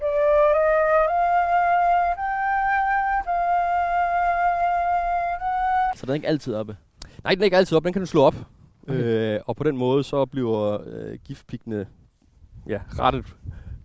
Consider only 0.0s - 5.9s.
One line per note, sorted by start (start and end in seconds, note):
0.00 0.53 D5
0.53 1.07 D#5
1.07 2.15 F5
2.16 3.24 G5
3.25 5.38 F5
5.38 5.92 F#5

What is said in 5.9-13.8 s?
Så den er ikke altid oppe? Nej, den er ikke altid op. Den kan du slå op. Okay. Øh, og på den måde, så bliver øh, giftpikkene ja, rettet